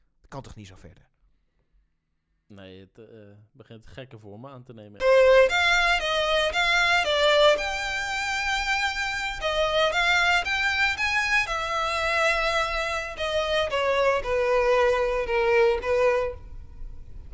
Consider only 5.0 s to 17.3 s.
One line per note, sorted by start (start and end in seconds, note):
5.00 5.49 C5
5.49 5.99 F5
5.99 6.52 D#5
6.52 7.04 F5
7.04 7.56 D5
7.57 9.40 G5
9.41 9.92 D#5
9.92 10.44 F5
10.44 10.96 G5
10.97 11.46 G#5
11.46 13.16 E5
13.17 13.69 D#5
13.70 14.22 C#5
14.23 15.26 B4
15.26 15.78 A#4
15.82 16.34 B4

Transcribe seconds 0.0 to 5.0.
Het kan toch niet zo verder? Nee, het eh, begint gekke vormen aan te nemen.